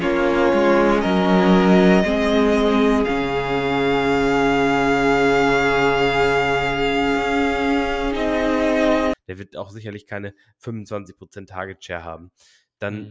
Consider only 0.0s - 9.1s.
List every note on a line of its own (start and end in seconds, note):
0.00 0.52 A#3
0.00 2.03 C#4
0.00 1.01 F4
0.00 1.00 C#5
0.53 1.03 G#3
1.00 2.04 F#3
1.00 2.03 A#4
1.00 3.04 D#5
2.04 3.05 G#3
2.04 3.06 C4
2.04 9.14 G#4
3.04 7.15 C#3
3.04 8.12 C#4
3.04 8.12 F5
7.15 8.15 C#4
8.12 9.14 C4
8.12 9.13 D#4
8.12 9.14 D#5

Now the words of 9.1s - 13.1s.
Der wird auch sicherlich keine 25% Target Share haben. Dann